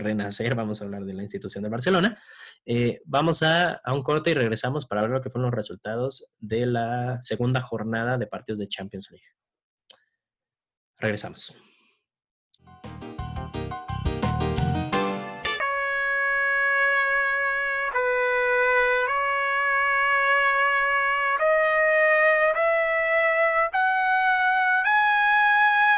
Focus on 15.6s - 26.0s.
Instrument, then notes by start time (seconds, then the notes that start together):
trumpet
15.60 C#5
17.93 B4
19.07 C#5
21.38 D#5
22.54 E5
23.72 F#5
24.84 G#5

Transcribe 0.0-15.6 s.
renacer, vamos a hablar de la institución de Barcelona, eh, vamos a, a un corte y regresamos para ver lo que fueron los resultados de la segunda jornada de partidos de Champions League. Regresamos.